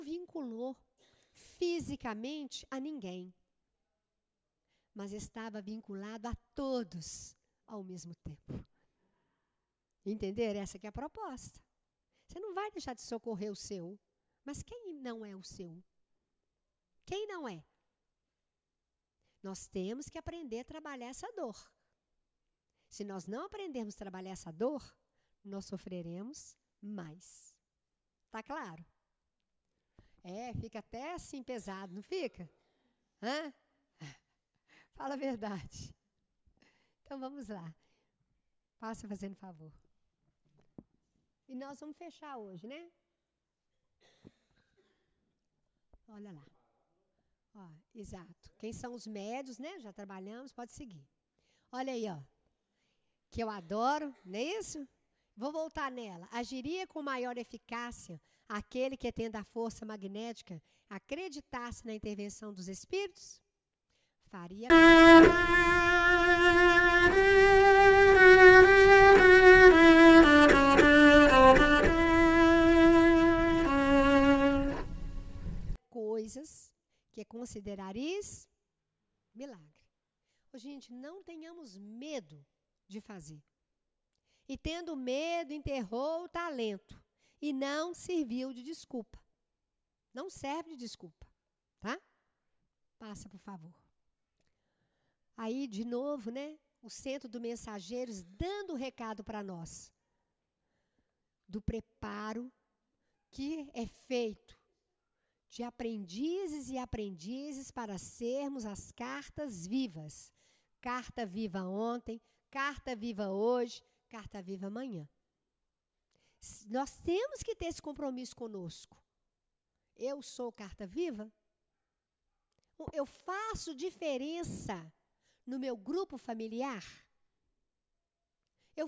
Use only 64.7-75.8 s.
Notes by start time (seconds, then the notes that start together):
64.70 E4
65.26 F4
67.11 G4
68.15 F#4
68.64 G4
69.19 F#4
69.71 E4
70.23 D4
70.52 C#4
70.80 D4
71.30 C4
71.57 D4
71.86 E4
73.65 C#4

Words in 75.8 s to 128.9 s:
coisas que considerareis milagre. Oh, gente, não tenhamos medo de fazer. E tendo medo, enterrou o talento e não serviu de desculpa. Não serve de desculpa, tá? Passa, por favor. Aí, de novo, né? O centro do Mensageiros dando o recado para nós do preparo que é feito de aprendizes e aprendizes para sermos as cartas vivas. Carta viva ontem, carta viva hoje, carta viva amanhã. Nós temos que ter esse compromisso conosco. Eu sou carta viva? Eu faço diferença no meu grupo familiar? Eu